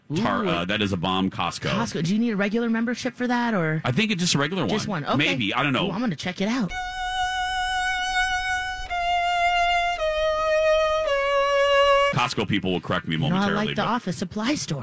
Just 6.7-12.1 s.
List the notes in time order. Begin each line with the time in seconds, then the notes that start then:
6.70 F#5
8.89 F5
9.98 D#5
11.06 C#5